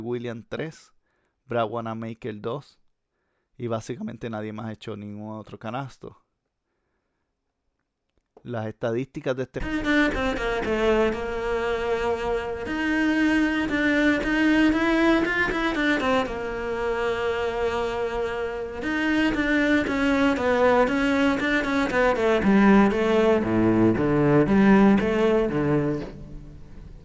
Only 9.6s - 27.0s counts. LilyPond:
\new Staff \with { instrumentName = "cello" } { \time 4/4 \tempo 4 = 117 dis'8 d'8 c'8 ais8 a4 ais4~ | ais2 dis'2 | d'4 dis'4 e'4 f'8 e'8 | d'8 c'8 ais2.~ |
ais2 dis'4 d'4 | cis'4 b4 cis'4 d'8 cis'8 | b8 a8 g4 a4 a,4 | d4 g4 a4 d4 | }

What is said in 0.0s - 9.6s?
Williams 3. Brad Wanamaker 2. Y básicamente nadie más ha hecho ningún otro canasto. Las estadísticas de este